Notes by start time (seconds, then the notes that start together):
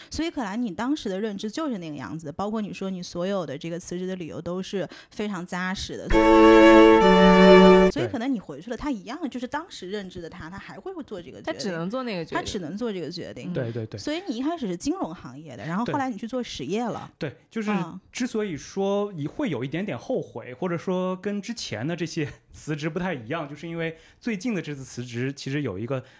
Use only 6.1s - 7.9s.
6.11 A3 E4 A4 C#5
7.00 F#3 F#4 D5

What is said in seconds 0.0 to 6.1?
所以可能你当时的认知就是那个样子的，包括你说你所有的这个辞职的理由都是非常扎实的。